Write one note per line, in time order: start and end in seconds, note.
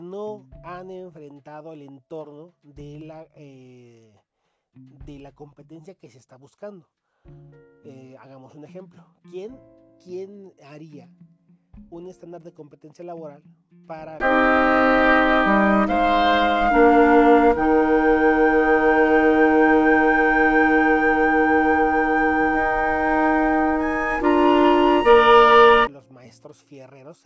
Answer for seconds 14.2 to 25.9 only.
14.20 15.45 C4
14.20 16.70 D#4
14.20 15.87 G4
14.20 15.87 D#5
15.45 15.86 G3
15.87 16.72 G#3
15.87 16.70 C5
15.87 17.54 F5
16.70 17.56 A#3
16.70 17.54 D4
16.70 25.03 A#4
17.55 22.52 D#3
17.55 24.21 D#4
17.55 23.79 G5
22.52 24.19 D#4
23.79 24.21 G#5
24.21 25.04 D4
24.21 25.04 F4
24.21 25.87 A#5
25.04 25.87 A#3
25.04 25.87 A#4
25.04 25.87 D5